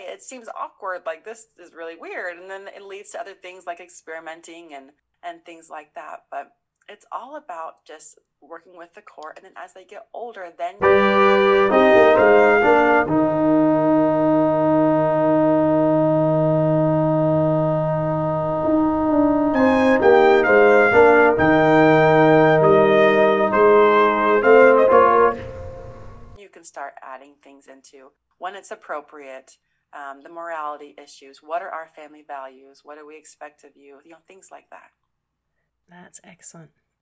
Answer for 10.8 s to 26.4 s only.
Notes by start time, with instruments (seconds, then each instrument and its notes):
10.80 tuba G3, trombone G4, horn B4, trumpet D5
11.70 tuba C4, trombone D#4, horn G4, trumpet D#5
11.94 tuba A#3
12.13 tuba G#3, horn C5, trumpet F5
12.59 tuba A#3, trombone D4, horn A#4
13.06 tuba D#3, trombone D#4, trumpet G5
18.64 tuba D#4
19.08 tuba D4
19.53 tuba C4, horn C5, trumpet G#5
20.00 tuba A#3, horn G4, trumpet G5
20.43 tuba G#3, horn C5, trumpet F5
20.92 tuba A#3, trombone D4, horn A#4
21.36 tuba D#3, trombone D#4, trumpet G5
22.60 tuba G3, trumpet D#5
23.52 tuba G#3, horn G#4, trumpet C5
24.41 tuba A3, trombone C4, horn C5, trumpet F5
24.77 trumpet D#5
24.88 tuba A#3, trombone F4, trumpet C#5
25.11 horn A#4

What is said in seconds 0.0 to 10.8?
It seems awkward like this is really weird and then it leads to other things like experimenting and and things like that but it's all about just working with the core and then as they get older then